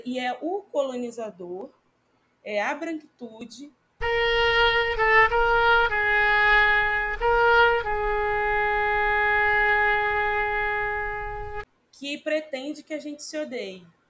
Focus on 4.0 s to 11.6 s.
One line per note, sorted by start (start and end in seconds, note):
4.01 4.97 A#4
4.97 5.29 A4
5.30 5.89 A#4
5.89 7.17 G#4
7.20 7.84 A#4
7.84 11.64 G#4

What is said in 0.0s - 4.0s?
E é o colonizador, é a branquitude